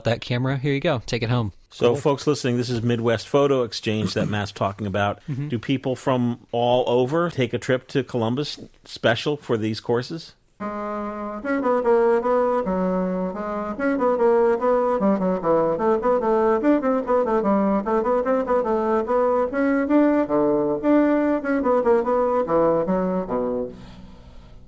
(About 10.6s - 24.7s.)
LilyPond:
\new Staff \with { instrumentName = "bassoon" } { \time 4/4 \tempo 4 = 147 gis2 cis'8 b8 ais4 | b4 fis4.~ fis16 gis4 cis'16~ | cis'16 b8 ais4 b4 g8 fis8 e16~ | e8. a8 b8 a4 d'8 c'8 b16~ |
b16 a8 g4 a8 b8 c'8 b8 a16~ | a8. b4 cis'4 d'4 d16~ | d4 d'4. cis'8 b8 ais8 | b4 e4 fis4 b,4 | }